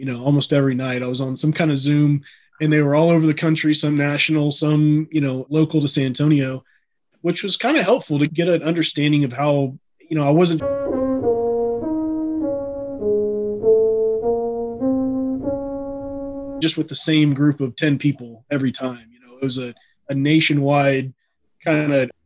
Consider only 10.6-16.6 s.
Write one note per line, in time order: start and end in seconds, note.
10.60 10.90 C#4
10.91 11.21 C4
11.22 11.81 A#3
11.81 12.41 D#4
12.41 12.99 C#4
12.99 13.59 G#3
13.62 14.22 A3
14.22 14.80 A#3
14.80 15.40 C4
15.42 16.61 C#4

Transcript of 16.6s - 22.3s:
just with the same group of 10 people every time. You know, it was a, a nationwide kind of